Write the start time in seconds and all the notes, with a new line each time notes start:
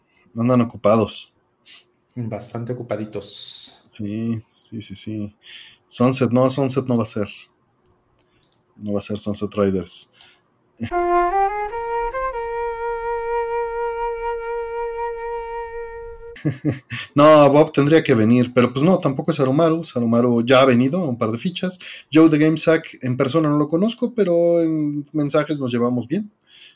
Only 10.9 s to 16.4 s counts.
10.91 F4
11.30 G4
11.48 G#4
11.70 A#4
12.12 C5
12.32 A#4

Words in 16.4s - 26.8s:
no, Bob tendría que venir, pero pues no, tampoco es Arumaru. Sarumaru ya ha venido a un par de fichas. Joe de GameSack en persona no lo conozco, pero en mensajes nos llevamos bien.